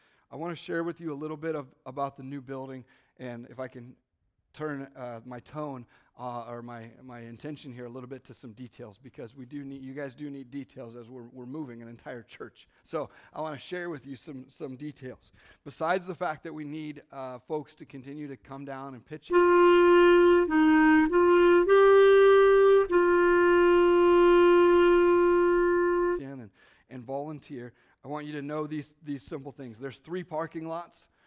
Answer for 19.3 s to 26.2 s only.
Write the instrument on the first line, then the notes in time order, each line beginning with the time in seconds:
clarinet
19.30 F4
20.47 D#4
21.09 F4
21.65 G4
22.89 F4